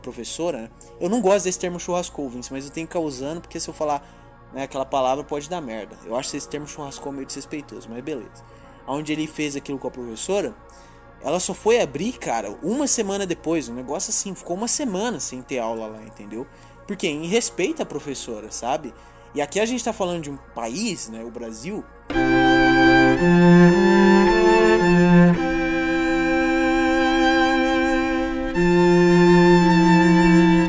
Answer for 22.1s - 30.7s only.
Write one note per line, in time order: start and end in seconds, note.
22.10 23.19 C3
22.10 23.18 E4
22.10 30.67 C5
22.10 23.16 G5
23.16 23.73 F3
23.16 25.33 F4
23.16 25.31 A5
23.73 24.26 G3
24.29 24.80 A3
24.80 25.33 F3
25.35 28.54 C4
25.35 28.55 E4
25.35 28.53 G5
28.53 30.68 F3
28.53 29.62 F4
28.53 30.68 A5
29.62 30.68 E4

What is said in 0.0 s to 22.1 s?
professora, né? Eu não gosto desse termo churrascou, Vince, mas eu tenho que ficar usando porque se eu falar né, aquela palavra pode dar merda. Eu acho esse termo churrascou meio desrespeitoso, mas beleza. Onde ele fez aquilo com a professora, ela só foi abrir, cara, uma semana depois. Um negócio assim, ficou uma semana sem ter aula lá, entendeu? Porque em respeito à professora, sabe? E aqui a gente tá falando de um país, né, o Brasil,